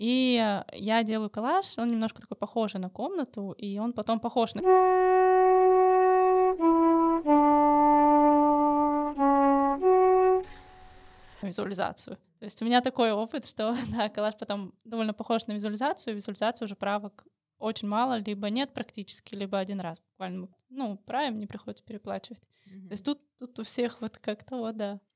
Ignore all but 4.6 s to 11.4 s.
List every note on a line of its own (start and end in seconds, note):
4.60 6.54 F#4
6.55 7.20 E4
7.21 9.13 D4
9.13 9.77 C#4
9.77 10.42 F#4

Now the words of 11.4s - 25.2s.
визуализацию. То есть у меня такой опыт, что да, коллаж потом довольно похож на визуализацию, визуализация уже правок очень мало, либо нет практически, либо один раз буквально. Ну, правим, не приходится переплачивать. Mm-hmm. То есть тут, тут у всех вот как-то вот, да.